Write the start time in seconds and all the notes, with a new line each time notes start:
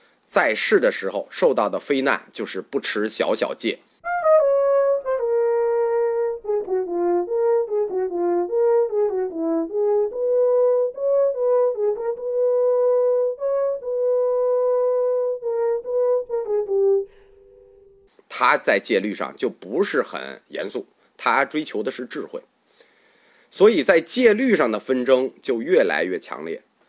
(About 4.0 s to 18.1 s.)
4.04 F5
4.23 D#5
4.39 C#5
5.04 C5
5.19 A#4
6.44 G#4
6.67 F#4
6.86 F4
7.27 A#4
7.68 G#4
7.90 F#4
8.09 F4
8.49 A#4
8.89 G#4
9.09 F#4
9.30 E4
9.69 G#4
10.11 B4
10.94 C#5
11.33 B4
11.75 G#4
11.96 A#4
12.16 B4
13.37 C#5
13.81 B4
15.41 A#4
15.84 B4
16.29 A#4
16.45 G#4
16.66 G4